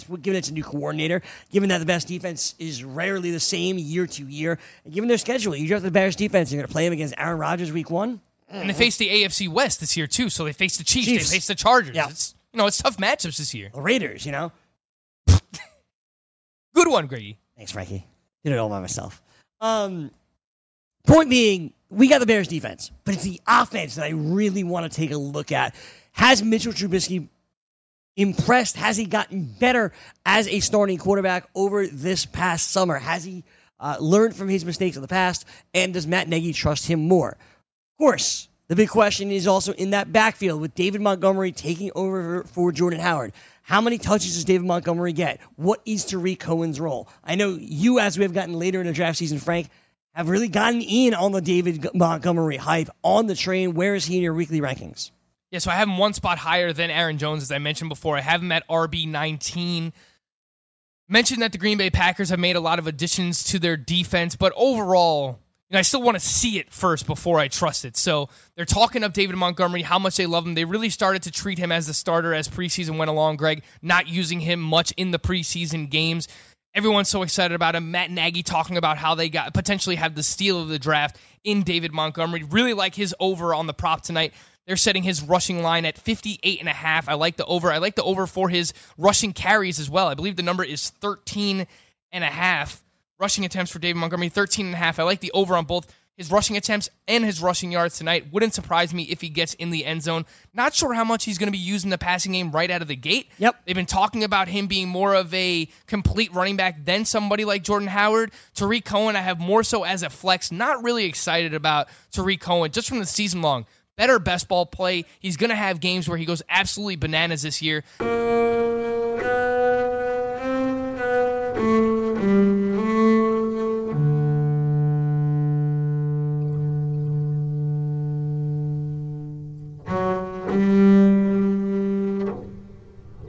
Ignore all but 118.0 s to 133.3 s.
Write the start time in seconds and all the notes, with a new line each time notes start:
118.00 A#3
119.22 B3
120.38 C4
120.96 B3
121.58 A3
122.18 G3
122.76 A3
123.92 D3
129.87 F#3
130.50 G3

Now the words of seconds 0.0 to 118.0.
Given it's a new coordinator, given that the best defense is rarely the same year to year, and given their schedule, you draft the Bears defense, you're going to play them against Aaron Rodgers week one. And they face the AFC West this year too. So they face the Chiefs, Chiefs. they faced the Chargers. Yeah. It's you know it's tough matchups this year. The Raiders, you know. Good one, Greggy. Thanks, Frankie. Did it all by myself. Um, point being, we got the Bears defense, but it's the offense that I really want to take a look at. Has Mitchell Trubisky impressed? Has he gotten better as a starting quarterback over this past summer? Has he uh, learned from his mistakes of the past? And does Matt Nagy trust him more? Of course, the big question is also in that backfield with David Montgomery taking over for Jordan Howard. How many touches does David Montgomery get? What is Tarik Cohen's role? I know you, as we have gotten later in the draft season, Frank, have really gotten in on the David Montgomery hype on the train. Where is he in your weekly rankings? Yeah, so I have him one spot higher than Aaron Jones, as I mentioned before. I have him at RB 19. Mentioned that the Green Bay Packers have made a lot of additions to their defense, but overall, you know, I still want to see it first before I trust it. So they're talking up David Montgomery, how much they love him. They really started to treat him as the starter as preseason went along, Greg, not using him much in the preseason games. Everyone's so excited about him. Matt Nagy talking about how they got potentially have the steal of the draft in David Montgomery. Really like his over on the prop tonight. They're setting his rushing line at 58 and a half. I like the over. I like the over for his rushing carries as well. I believe the number is 13 and a half. Rushing attempts for David Montgomery 13 and a half. I like the over on both his rushing attempts and his rushing yards tonight. Wouldn't surprise me if he gets in the end zone. Not sure how much he's going to be using the passing game right out of the gate. Yep. They've been talking about him being more of a complete running back than somebody like Jordan Howard. Tarik Cohen, I have more so as a flex. Not really excited about Tarik Cohen just from the season long. Better best ball play. He's going to have games where he goes absolutely bananas this year,